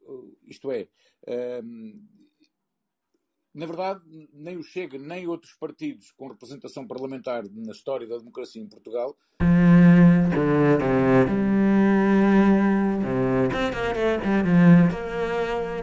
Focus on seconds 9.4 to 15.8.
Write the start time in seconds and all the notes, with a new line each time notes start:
9.40 F3
10.35 D3
10.80 C3
11.27 G3
13.03 C3
13.53 C4
13.72 A#3
13.95 A3
14.23 G3
14.44 F3
14.90 A#3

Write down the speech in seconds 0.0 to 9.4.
Uh, isto é, uh, na verdade, nem o Chega, nem outros partidos com representação parlamentar na história da democracia em Portugal,